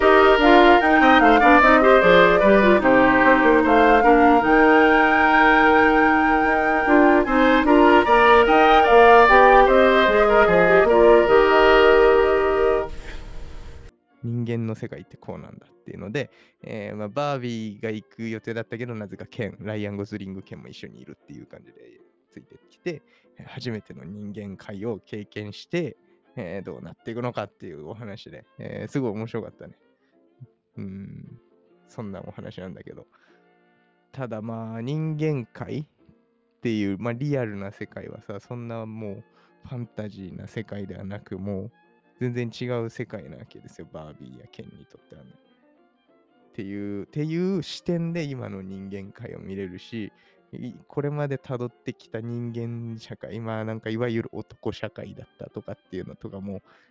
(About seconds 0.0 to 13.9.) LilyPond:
<<
  \new Staff \with { instrumentName = "flute" } { \time 4/4 \tempo 4 = 149 dis''4 f''4 g''4 f''4 | dis''4 d''2 c''4~ | c''4 f''2 g''4~ | g''1~ |
g''2 gis''4 ais''4~ | ais''4 g''4 f''4 g''4 | dis''2. d''4 | dis''1 | }
  \new Staff \with { instrumentName = "oboe" } { \time 4/4 ais'2~ ais'8 dis''8 c''8 d''8~ | d''8 c''4. b'4 g'4~ | g'4 c''4 ais'2~ | ais'1~ |
ais'2 c''4 ais'4 | d''4 dis''4 d''2 | c''4. ais'8 gis'4 ais'4~ | ais'1 | }
  \new Staff \with { instrumentName = "clarinet" } { \time 4/4 g'4 f'4 dis'4. d'8 | dis'8 g'8 gis'4 g'8 f'8 dis'4~ | dis'2 d'4 dis'4~ | dis'1~ |
dis'4 f'4 dis'4 f'4 | ais'2. g'4~ | g'4 gis'4. g'8 f'4 | g'1 | }
  \new Staff \with { instrumentName = "bassoon" } { \time 4/4 dis'4 d'4 dis'8 c'8 a8 b8 | c'4 f4 g4 c4 | c'8 ais8 a4 ais4 dis4~ | dis1 |
dis'4 d'4 c'4 d'4 | ais4 dis'4 ais4 b4 | c'4 gis4 f4 ais4 | dis1 | }
>>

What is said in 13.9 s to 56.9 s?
人間の世界ってこうなんだっていうので、えー、まあ、バービーが行く予定だったけど、なぜかケン、ライアン・ゴズリング・ケンも一緒にいるっていう感じでついてきて、初めての人間界を経験して、えー、どうなっていくのかっていうお話で、えー、すごい面白かったね。うん、そんなお話なんだけど、ただまあ人間界っていう、まあリアルな世界はさ、そんなもうファンタジーな世界ではなく、もう全然違う世界なわけですよ、バービーやケンにとってはね。っていう、っていう視点で今の人間界を見れるし、これまで辿ってきた人間社会、まあなんかいわゆる男社会だったとかっていうのとかも、